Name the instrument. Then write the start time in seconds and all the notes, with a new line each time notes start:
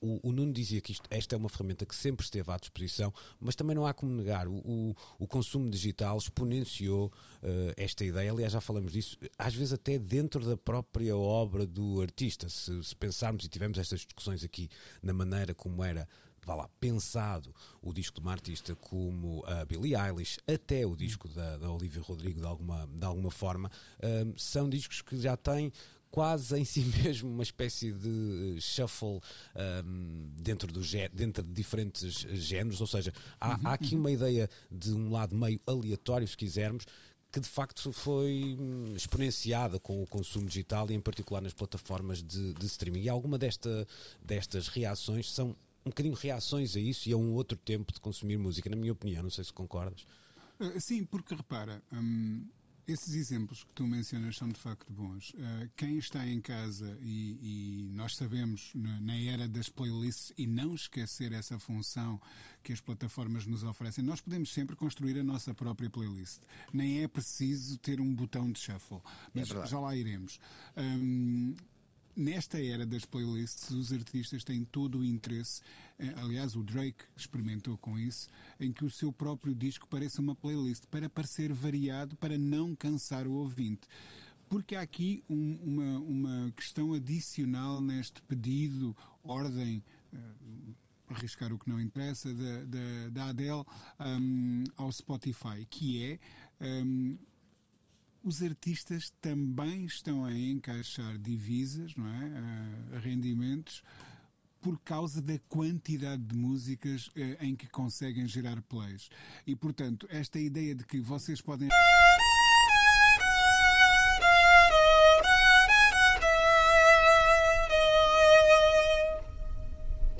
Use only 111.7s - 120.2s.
violin
111.70 F5
112.18 A#5
112.68 G#5
113.19 F#5
114.21 F5
114.70 D#5
115.23 F#5
115.68 G#5
115.92 F#5
116.21 E5
117.69 D#5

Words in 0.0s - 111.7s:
o, o Nuno dizia dizia que isto, esta é uma ferramenta que sempre esteve à disposição, mas também não há como negar. O, o, o consumo digital exponenciou uh, esta ideia. Aliás, já falamos disso, às vezes até dentro da própria obra do artista. Se, se pensarmos e tivemos estas discussões aqui na maneira como era vá lá, pensado o disco de uma artista como a Billie Eilish, até o disco da, da Olivia Rodrigo, de alguma, de alguma forma, uh, são discos que já têm quase em si mesmo uma espécie de shuffle um, dentro, do, dentro de diferentes géneros, ou seja, há, há aqui uma ideia de um lado meio aleatório, se quisermos, que de facto foi hum, exponenciada com o consumo digital e em particular nas plataformas de, de streaming. E alguma desta, destas reações são um bocadinho reações a isso e a um outro tempo de consumir música, na minha opinião, não sei se concordas. Uh, sim, porque repara, hum, esses exemplos que tu mencionas são de facto bons. Uh, quem está em casa e, e nós sabemos na, na, era das playlists e não esquecer essa função que as plataformas nos oferecem, nós podemos sempre construir a nossa própria playlist. Nem é preciso ter um botão de shuffle, mas é já lá iremos. Um, Nesta era das playlists, os artistas têm todo o interesse, eh, aliás, o Drake experimentou com isso, em que o seu próprio disco pareça uma playlist, para parecer variado, para não cansar o ouvinte. Porque há aqui um, uma, uma questão adicional neste pedido, ordem, uh, arriscar o que não interessa, da, da, da Adele um, ao Spotify, que é. Um, os artistas também estão a encaixar divisas, não é? Uh, rendimentos, por causa da quantidade de músicas uh, em que conseguem gerar plays. E, portanto, esta ideia de que vocês podem